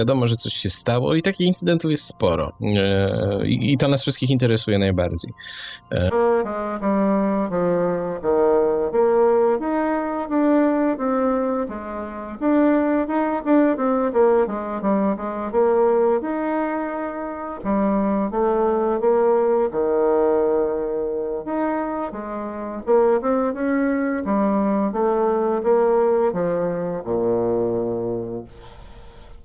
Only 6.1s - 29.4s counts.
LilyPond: \new Staff \with { instrumentName = "bassoon" } { \time 4/4 \tempo 4 = 86 ais8 gis8 g4 f4 dis4 | ais4 dis'4 d'4 c'4 | gis4 d'4 dis'8 d'8 c'8 ais8 | gis8 g8 gis8 ais4 dis'4.~ |
dis'8 g4 a4 ais4 dis8~ | dis2 dis'4 gis4 | ais8 c'8 cis'4 g4 a4 | ais4 f4 ais,2 | }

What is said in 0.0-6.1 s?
Wiadomo, że coś się stało i takich incydentów jest sporo e, i to nas wszystkich interesuje najbardziej.